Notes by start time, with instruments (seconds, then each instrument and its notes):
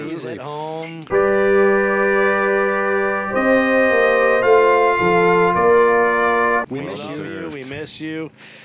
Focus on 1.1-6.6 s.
1.10 tuba G3, trombone G4, horn B4, trumpet D5
3.30 tuba C4, horn C5, trumpet D#5
3.90 tuba A#3
4.41 tuba A3, trombone F4, trumpet F5
4.97 tuba F3, horn A4
5.54 tuba A#3, horn A#4, trumpet D5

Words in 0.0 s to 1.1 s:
ladies at home.